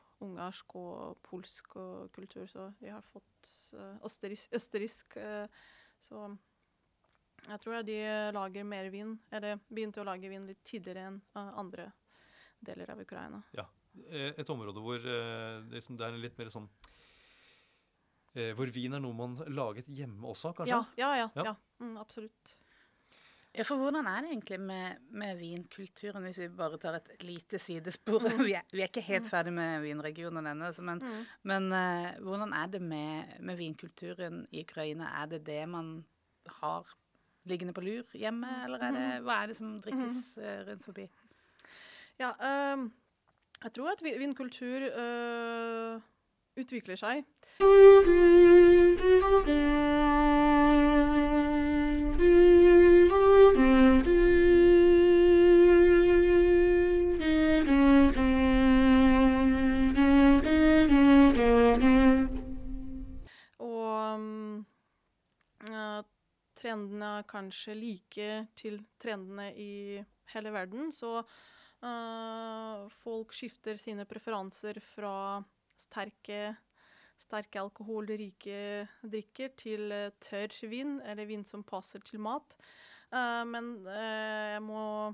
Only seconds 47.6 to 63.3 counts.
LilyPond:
\new Staff \with { instrumentName = "viola" } { \time 4/4 \tempo 4 = 131 g'4 f'2 fis'8 g'8 | d'1~ | d'2 f'2 | g'4 c'4 f'2~ |
f'1~ | f'4 dis'4 cis'4 c'4~ | c'2. cis'4 | dis'4 cis'4 ais4 c'4 | }